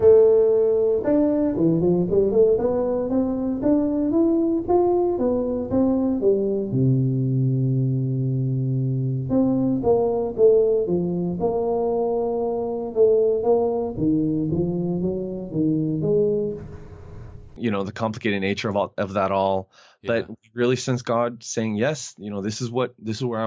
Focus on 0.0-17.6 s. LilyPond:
\new Staff \with { instrumentName = "tuba" } { \time 4/4 \tempo 4 = 116 a2 d'4 e8 f8 | g8 a8 b4 c'4 d'4 | e'4 f'4 b4 c'4 | g4 c2.~ |
c2 c'4 ais4 | a4 f4 ais2~ | ais4 a4 ais4 dis4 | f4 fis4 dis4 gis4 | }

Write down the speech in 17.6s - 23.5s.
you know, the complicated nature of all, of that all. Yeah. But really since God saying, yes, you know, this is what, this is where I